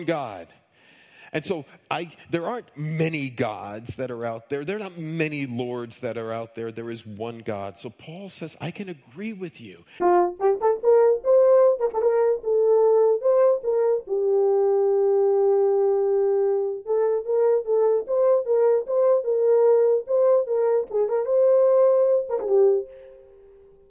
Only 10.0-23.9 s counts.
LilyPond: \new Staff \with { instrumentName = "horn" } { \time 4/4 \tempo 4 = 149 f'4 g'8 a'8 ais'4 c''4~ | c''8 ais'16 a'16 ais'4 a'2 | c''4 ais'4 g'2~ | g'1~ |
g'4 a'4 ais'4 a'4 | c''4 ais'4 c''4 ais'4~ | ais'4 c''4 ais'4 gis'8 ais'8 | c''2~ c''8 ais'16 gis'16 g'4 | }